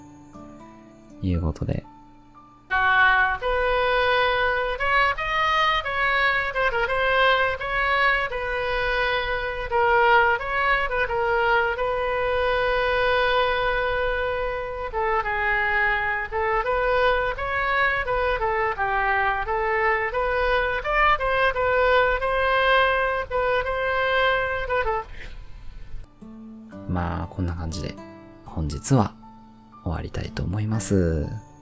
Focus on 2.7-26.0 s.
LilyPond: \new Staff \with { instrumentName = "oboe" } { \time 4/4 \tempo 4 = 86 fis'4 b'2 cis''8 dis''8~ | dis''8 cis''4 c''16 ais'16 c''4 cis''4 | b'2 ais'4 cis''8. b'16 | ais'4 b'2.~ |
b'4. a'8 gis'4. a'8 | b'4 cis''4 b'8 a'8 g'4 | a'4 b'4 d''8 c''8 b'4 | c''4. b'8 c''4. b'16 a'16 | }